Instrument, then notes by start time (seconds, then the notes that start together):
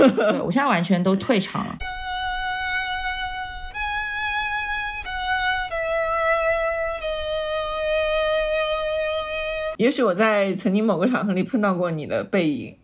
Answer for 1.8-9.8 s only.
violin
1.80 F#5
3.73 G#5
5.05 F#5
5.70 E5
7.01 D#5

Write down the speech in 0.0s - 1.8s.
对我现在完全都退场了。